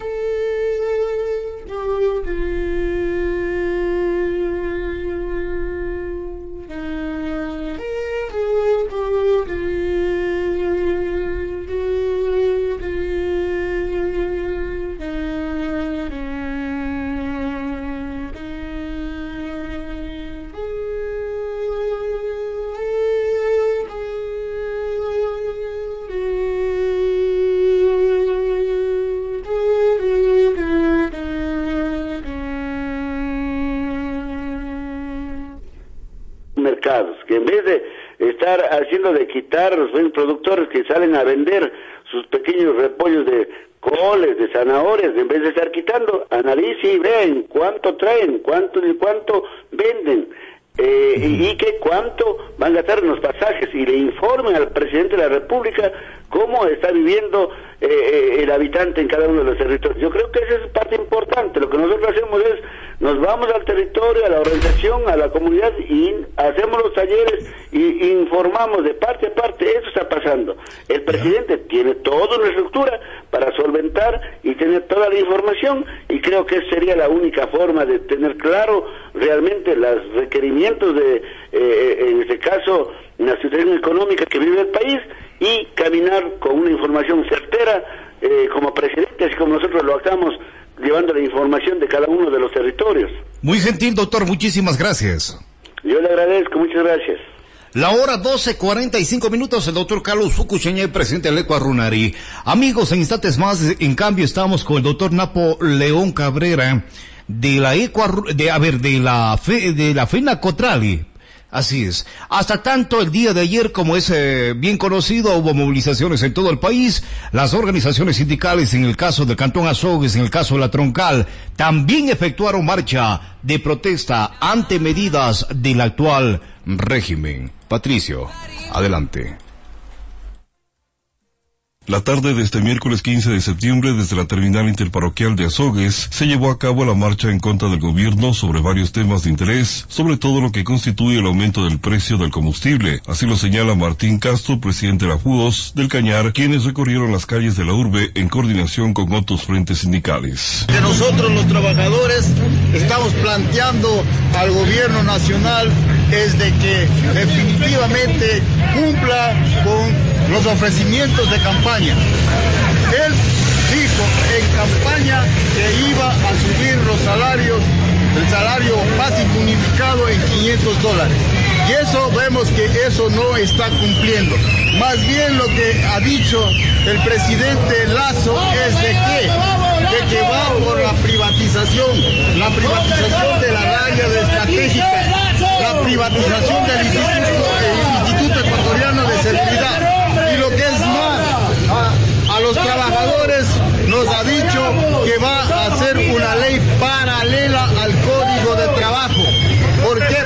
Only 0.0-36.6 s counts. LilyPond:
\new Staff \with { instrumentName = "viola" } { \time 4/4 \tempo 4 = 54 a'4. g'8 f'2~ | f'2 dis'4 ais'8 gis'8 | g'8 f'2 fis'4 f'8~ | f'4. dis'4 cis'4.~ |
cis'8 dis'2 gis'4.~ | gis'8 a'4 gis'2 fis'8~ | fis'2~ fis'8 gis'8 fis'8 e'8 | dis'4 cis'2. | }